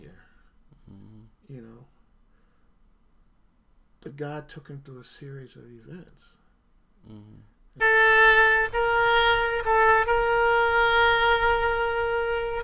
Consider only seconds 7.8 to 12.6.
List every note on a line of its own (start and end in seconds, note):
7.80 8.68 A4
8.73 9.63 A#4
9.65 10.06 A4
10.06 12.64 A#4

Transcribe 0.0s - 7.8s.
here. Mm-hmm. You know. But God took him through a series of events. Mm-hmm.